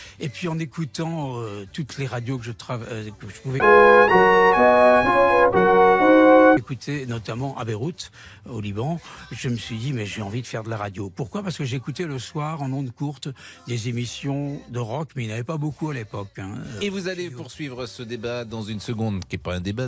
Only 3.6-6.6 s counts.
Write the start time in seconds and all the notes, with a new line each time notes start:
3.60 G#3 F4 B4 G#5
4.08 F#3 F#4 A#4 A#5
4.52 B3 D#5 G#5
5.03 C#4 F4 C#5
5.29 B4
5.52 F#3 F#4 A#4 F#5
5.99 D#4 C5